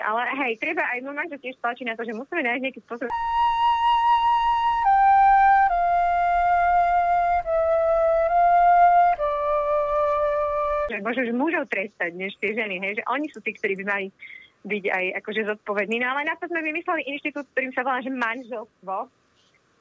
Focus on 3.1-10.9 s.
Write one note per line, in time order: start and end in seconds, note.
3.10 4.84 A#5
4.84 5.68 G5
5.68 7.42 F5
7.44 8.28 E5
8.28 9.15 F5
9.17 10.89 D5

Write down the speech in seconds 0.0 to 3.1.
Ale hej, treba aj normálne to tiež tlačiť na to, že musíme nájsť nejaký spôsob,